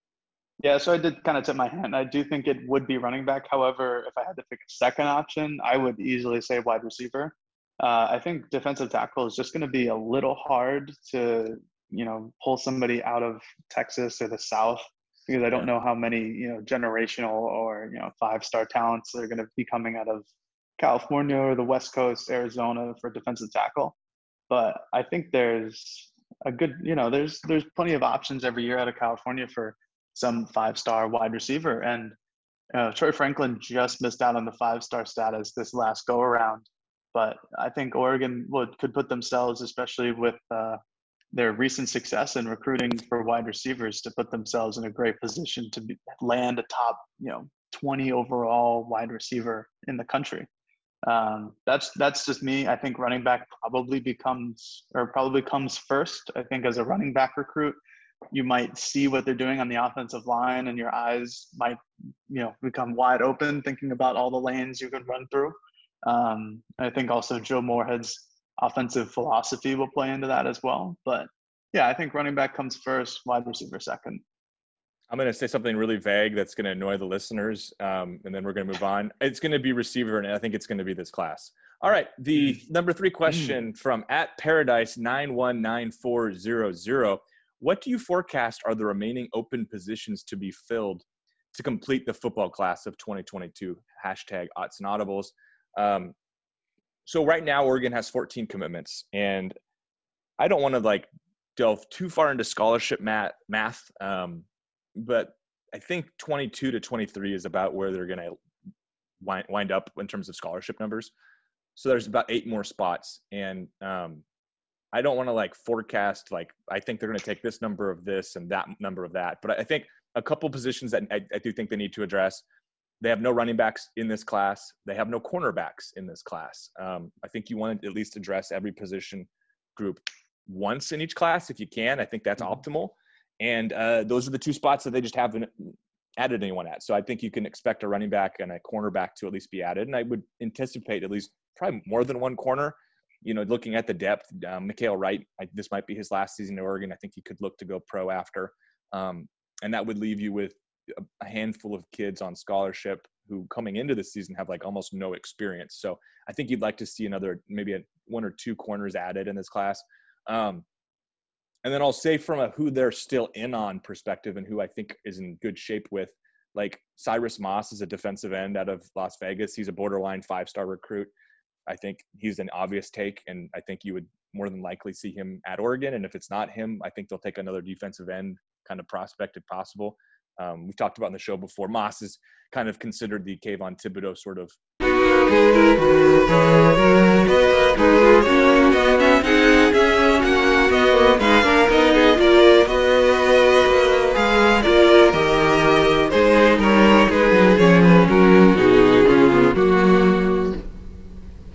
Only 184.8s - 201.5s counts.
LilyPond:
<<
  \new Staff \with { instrumentName = "violin" } { \time 4/4 \tempo 4 = 122 b'2. cis''4~ | cis''4 dis''4 b'4 cis''4 | dis''8 e''8 fis''4 e''4 fis''4 | dis''4 f''4 dis''4 d''4 |
dis''2. f''4 | d''4 dis''2 c''4 | cis''4 b'4 cis''8 b'8 ais'4 | gis'2 fis'2 | }
  \new Staff \with { instrumentName = "violin" } { \time 4/4 fis'4 gis'8 ais'8 b'2 | ais'4 b'4 dis'8 f'8 fis'4~ | fis'4 gis'2 fis'4~ | fis'4 b'8 ais'4 gis'8 ais'4 |
b'1 | ais'2. gis'4 | ais'4 gis'2 fis'4~ | fis'4 f'4 fis'2 | }
  \new Staff \with { instrumentName = "viola" } { \time 4/4 dis'4. e'8 fis'4 gis'4 | fis'2 gis'4 cis'4 | b8 cis'8 dis'4 cis'2 | b8 ais8 dis'8 d'8 dis'4 f'4 |
fis'2. gis'4 | f'4 g'2 dis'4~ | dis'2 cis'2 | dis'4 cis'8 b8 ais2 | }
  \new Staff \with { instrumentName = "cello" } { \time 4/4 b8 ais8 gis4 dis4 e4 | fis4 b8 ais8 gis4 ais4 | b4 c'4 cis'4 ais4 | b4 gis8 ais8 b4 ais4 |
b2 ais4 gis4 | ais4 dis2 gis4 | g4 gis8 fis8 f4 fis4 | b,4 cis4 fis2 | }
>>